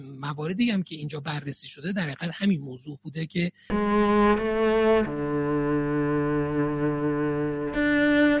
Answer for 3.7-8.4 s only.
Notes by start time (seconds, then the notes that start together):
3.70 G#3
4.37 A3
5.05 D3
7.73 D4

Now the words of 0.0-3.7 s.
مواردی هم که اینجا بررسی شده در حقیقت همین موضوع بوده که